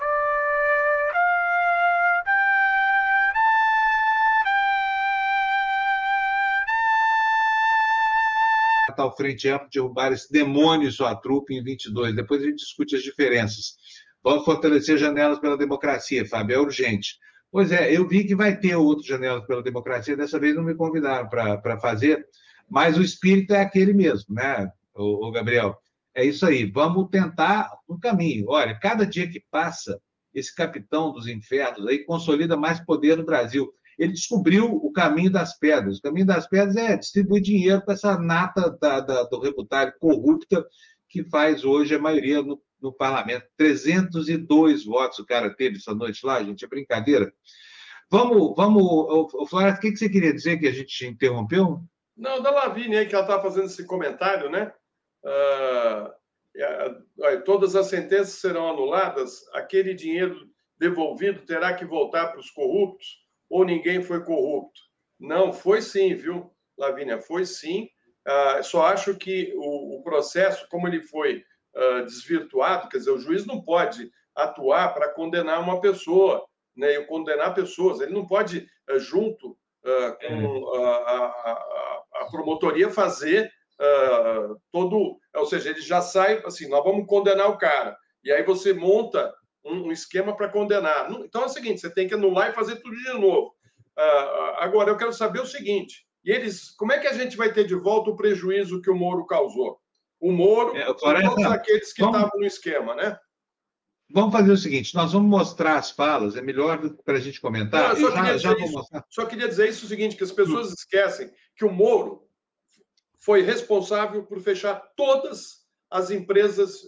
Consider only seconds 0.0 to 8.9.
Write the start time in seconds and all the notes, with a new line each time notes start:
0.00 D5
1.13 F5
2.25 G5
3.34 A5
4.45 G5
6.67 A5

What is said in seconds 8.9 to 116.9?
a tal frente ampla, derrubar esse demônio sua trupe em 22. Depois a gente discute as diferenças. Vamos fortalecer janelas pela democracia, Fábio, é urgente. Pois é, eu vi que vai ter outras janelas pela democracia, dessa vez não me convidaram para fazer, mas o espírito é aquele mesmo, né, o Gabriel? É isso aí, vamos tentar um caminho. Olha, cada dia que passa, esse capitão dos infernos aí consolida mais poder no Brasil. Ele descobriu o caminho das pedras. O caminho das pedras é distribuir dinheiro para essa nata da, da, do reputário corrupta que faz hoje a maioria no, no, parlamento. 302 votos o cara teve essa noite lá, gente, é brincadeira. Vamos, vamos, o Flávio, o que, que você queria dizer que a gente interrompeu? Não, da Lavínia que ela está fazendo esse comentário, né? Uh, todas as sentenças serão anuladas, aquele dinheiro devolvido terá que voltar para os corruptos ou ninguém foi corrupto? Não, foi sim, viu, Lavínia? Foi sim. Ah, só acho que o, o, processo, como ele foi ah, desvirtuado, quer dizer, o juiz não pode atuar para condenar uma pessoa, né, condenar pessoas. Ele não pode, ah, junto uh, com é. a, a, a, promotoria fazer uh, todo. Ou seja, ele já sai assim: nós vamos condenar o cara. E aí você monta um, um esquema para condenar. Então é o seguinte: você tem que anular e fazer tudo de novo. Uh, agora, eu quero saber o seguinte: e eles, como é que a gente vai ter de volta o prejuízo que o Moro causou? O Moro é, e todos aqueles que estavam no esquema, né? Vamos fazer o seguinte: nós vamos mostrar as falas, é melhor para a gente comentar. Não, só, queria já, já isso, só, queria dizer isso o seguinte: que as pessoas esquecem que o Moro foi responsável por fechar todas as empresas